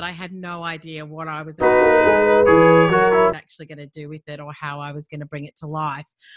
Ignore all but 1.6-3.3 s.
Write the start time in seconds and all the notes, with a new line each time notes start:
1.60 B3 D#4 F#4 B4
1.81 A#3
2.04 G#3 G#4
2.26 B4
2.45 E3 G#4 C#5
2.89 F#3 F#4 A#4
3.12 E4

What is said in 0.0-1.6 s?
I had no idea what I was